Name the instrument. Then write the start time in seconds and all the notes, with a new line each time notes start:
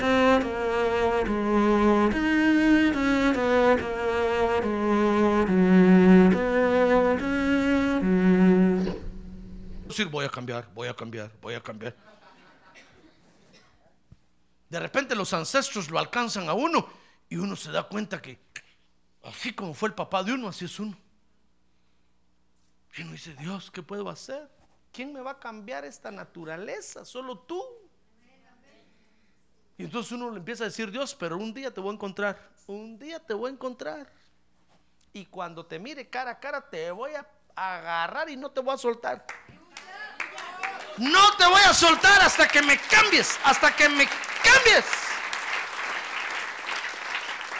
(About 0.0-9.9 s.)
cello
0.00 C4
0.41 A#3
1.26 G#3
2.12 D#4
2.93 C#4
3.35 B3
3.80 A#3
4.62 G#3
5.47 F#3
6.33 B3
7.20 C#4
8.01 F#3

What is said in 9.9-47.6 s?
decir, voy a cambiar, voy a cambiar, voy a cambiar? De repente los ancestros lo alcanzan a uno y uno se da cuenta que así como fue el papá de uno, así es uno. Y uno dice, Dios, ¿qué puedo hacer? ¿Quién me va a cambiar esta naturaleza? Solo tú. Y entonces uno le empieza a decir, Dios, pero un día te voy a encontrar, un día te voy a encontrar. Y cuando te mire cara a cara, te voy a agarrar y no te voy a soltar. No te voy a soltar hasta que me cambies, hasta que me cambies.